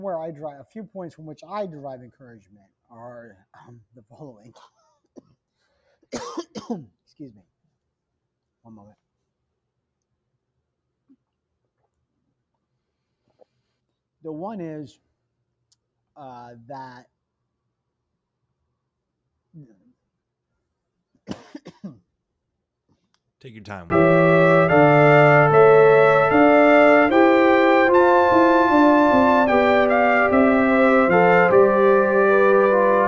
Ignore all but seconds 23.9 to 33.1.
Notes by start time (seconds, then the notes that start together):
23.90 E3 G4 C#5 E5
24.68 D3 A4 D5 F5
25.50 A3 C#5 E5
26.30 D4 D5 F5
27.09 E4 G4 C5 G5
27.86 F4
27.93 A5
28.31 E4
28.69 D4 D5
29.11 C4
29.47 B3 G4 G5
29.89 F5
30.30 C4 E5
30.68 C5
31.07 F3 A4 F5
31.50 G3 G4 D5
32.28 B4
32.70 F4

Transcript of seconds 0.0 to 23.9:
where I derive a few points from which I derive encouragement are um, the following. Excuse me. One moment. The one is uh, that Take your time.